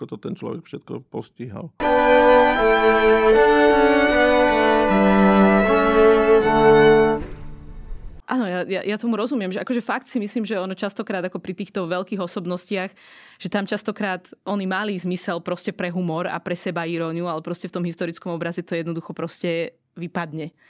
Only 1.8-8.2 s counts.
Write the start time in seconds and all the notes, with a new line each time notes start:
1.80 B3 D4 B4 G5
2.55 A3 E4 A4
3.32 D4 F#5
3.70 C#4
4.09 B3 B4
4.49 A3
4.89 G3 E5
5.64 A3 C#4 A4
6.40 D3 A3 F#5